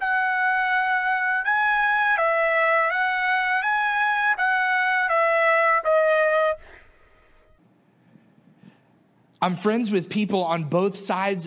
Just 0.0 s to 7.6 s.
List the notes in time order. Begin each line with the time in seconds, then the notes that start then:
0.00 F#5
1.44 G#5
2.17 E5
2.90 F#5
3.62 G#5
4.37 F#5
5.09 E5
5.84 D#5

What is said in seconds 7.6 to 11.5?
I'm friends with people on both sides